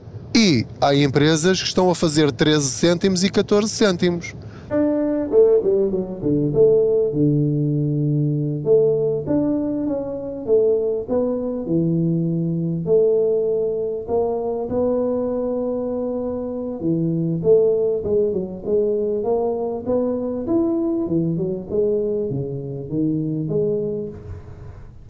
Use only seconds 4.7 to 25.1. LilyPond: \new Staff \with { instrumentName = "tuba" } { \time 4/4 \tempo 4 = 99 d'4 a8 g8 fis8 d8 a4 | d2~ d8 a4 d'8~ | d'8 cis'4 a4 b4 e8~ | e4. a2 ais8~ |
ais8 b2.~ b8 | e4 a4 gis8 fis8 gis4 | ais4 b4 e'4 e8 fis8 | gis4 cis4 dis4 gis4 | }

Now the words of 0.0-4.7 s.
e há empresas que estão a fazer 13 cêntimos e 14 cêntimos.